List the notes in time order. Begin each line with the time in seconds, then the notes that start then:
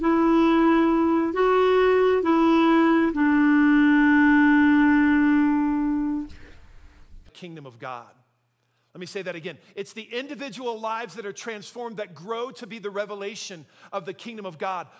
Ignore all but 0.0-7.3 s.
0.00 E4
1.33 F#4
2.22 E4
3.13 D4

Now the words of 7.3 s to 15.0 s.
kingdom of God. Let me say that again. It's the individual lives that are transformed that grow to be the revelation of the kingdom of God.